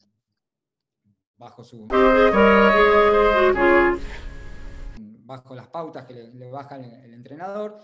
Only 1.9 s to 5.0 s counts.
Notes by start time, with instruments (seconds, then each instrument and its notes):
1.90 bassoon C4, clarinet G4, oboe C5, flute D#5
2.12 clarinet G#4
2.31 bassoon G3, clarinet A#4, oboe C#5
2.72 bassoon G#3, clarinet G#4
3.12 oboe C5
3.34 clarinet F#4
3.52 bassoon C#3, clarinet F4, oboe G#4, flute C#5